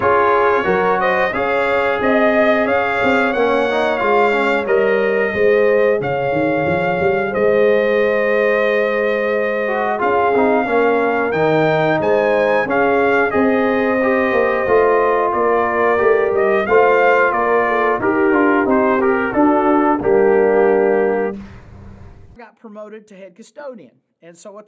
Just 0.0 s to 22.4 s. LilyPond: <<
  \new Staff \with { instrumentName = "trumpet" } { \time 4/4 \tempo 4 = 90 cis''4. dis''8 f''4 dis''4 | f''4 fis''4 f''4 dis''4~ | dis''4 f''2 dis''4~ | dis''2. f''4~ |
f''4 g''4 gis''4 f''4 | dis''2. d''4~ | d''8 dis''8 f''4 d''4 ais'4 | c''8 ais'8 a'4 g'2 | }
  \new Staff \with { instrumentName = "horn" } { \time 4/4 gis'4 ais'8 c''8 cis''4 dis''4 | cis''1 | c''4 cis''2 c''4~ | c''2. gis'4 |
ais'2 c''4 gis'4 | c''2. ais'4~ | ais'4 c''4 ais'8 a'8 g'4~ | g'4 fis'4 d'2 | }
  \new Staff \with { instrumentName = "trombone" } { \time 4/4 f'4 fis'4 gis'2~ | gis'4 cis'8 dis'8 f'8 cis'8 ais'4 | gis'1~ | gis'2~ gis'8 fis'8 f'8 dis'8 |
cis'4 dis'2 cis'4 | gis'4 g'4 f'2 | g'4 f'2 g'8 f'8 | dis'8 g'8 d'4 ais2 | }
  \new Staff \with { instrumentName = "tuba" } { \time 4/4 cis'4 fis4 cis'4 c'4 | cis'8 c'8 ais4 gis4 g4 | gis4 cis8 dis8 f8 g8 gis4~ | gis2. cis'8 c'8 |
ais4 dis4 gis4 cis'4 | c'4. ais8 a4 ais4 | a8 g8 a4 ais4 dis'8 d'8 | c'4 d'4 g2 | }
>>